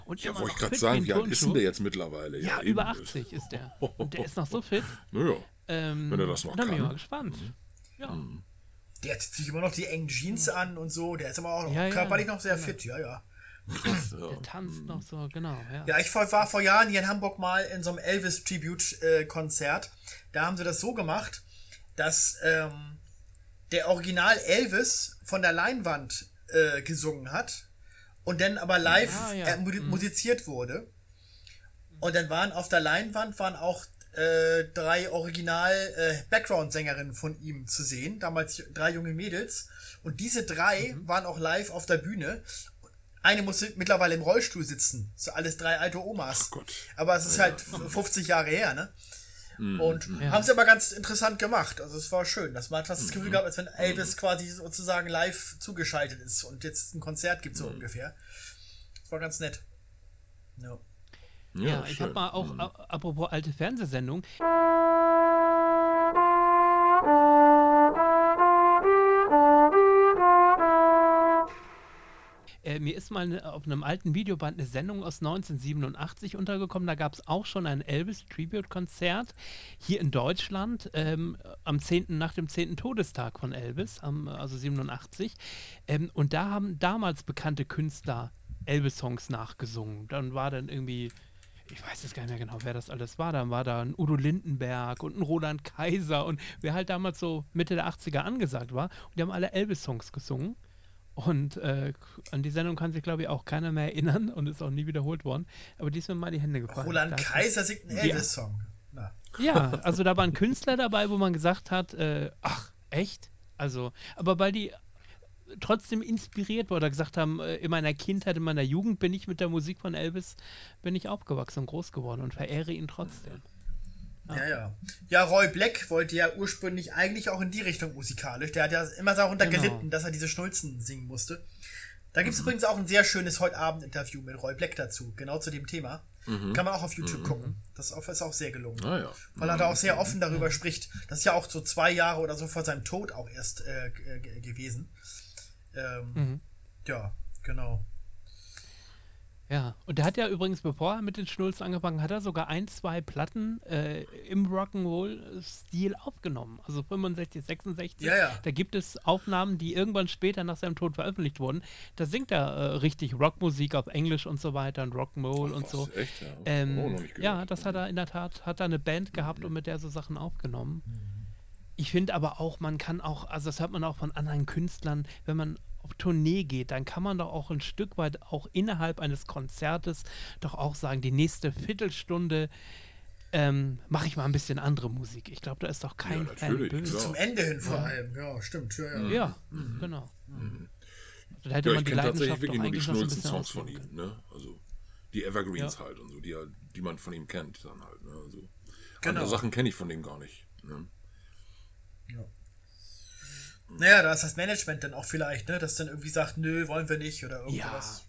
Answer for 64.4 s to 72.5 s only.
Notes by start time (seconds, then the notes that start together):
64.40 E4
66.14 F4
67.04 D4
67.95 E4
68.37 F4
68.82 G4
69.29 D4
69.71 G4
70.16 F4
70.58 E4